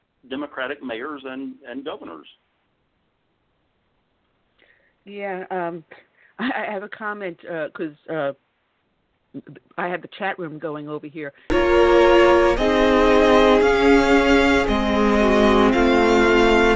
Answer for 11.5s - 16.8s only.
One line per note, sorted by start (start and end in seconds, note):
11.50 12.57 A#3
11.50 12.55 F4
11.50 12.57 A#4
11.50 12.56 C#5
12.56 13.61 C4
12.56 13.63 D#4
12.56 15.20 G#4
12.56 13.61 D#5
13.61 14.66 C#4
13.61 14.65 C#4
13.61 14.66 F5
14.65 15.73 G#3
14.65 16.75 C4
14.65 15.72 D#5
15.20 15.72 F#4
15.72 16.75 A3
15.72 16.75 F4
15.72 16.75 F5